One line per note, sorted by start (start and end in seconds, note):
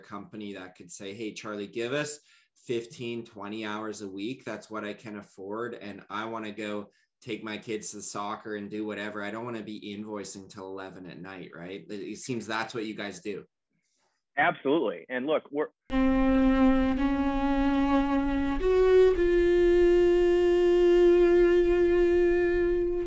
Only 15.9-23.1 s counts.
15.90 16.97 C4
16.97 18.60 C#4
18.60 19.14 F#4
19.16 23.06 F4